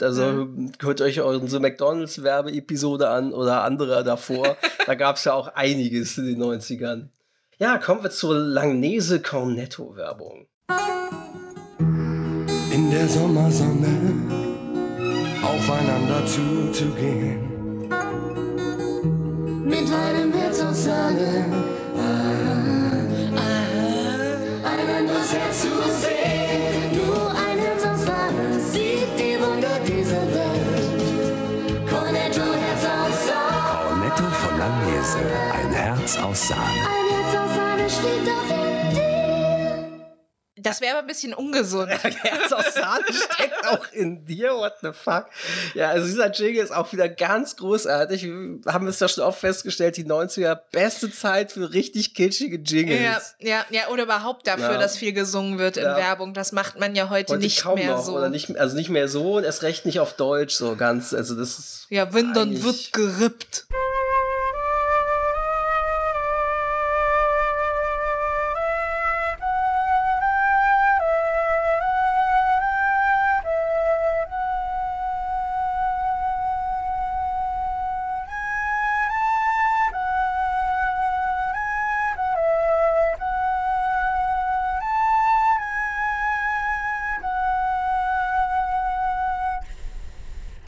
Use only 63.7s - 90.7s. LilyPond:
\new Staff \with { instrumentName = "flute" } { \time 4/4 \tempo 4 = 74 c''4 d''4 dis''4 d''4~ | d''2 e''4 fis''4 | g''4 e''4 fis''4 g''4 | e''4 fis''2.~ |
fis''2 gis''4 a''4 | fis''2 gis''8. fis''16 e''4 | fis''2 a''4 gis''4~ | gis''4 fis''2. | }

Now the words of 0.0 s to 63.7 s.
Also hört euch unsere McDonalds-Werbeepisode an oder andere davor. da gab es ja auch einiges in den 90ern. Ja, kommen wir zur Langnese Cornetto-Werbung. In in der Sommersonne aufeinander zuzugehen. Mit einem Herz aus Sahne, ah, ah, ein anderes Herz zu sehen. Herz aus Sahne. Ein Herz aus Sahne steht doch in dir. Das wäre aber ein bisschen ungesund. Herz aus Sahne steckt auch in dir, what the fuck? Ja, also dieser Jingle ist auch wieder ganz großartig. Wir haben es ja schon oft festgestellt, die 90er, beste Zeit für richtig kitschige Jingles. Ja, ja, ja, oder überhaupt dafür, Ja. dass viel gesungen wird in Ja. Werbung. Das macht man ja heute, Heute nicht kaum mehr noch, so. Oder nicht, also nicht mehr so und erst recht nicht auf Deutsch so ganz. Also das ist, ja, wenn dann wird gerippt.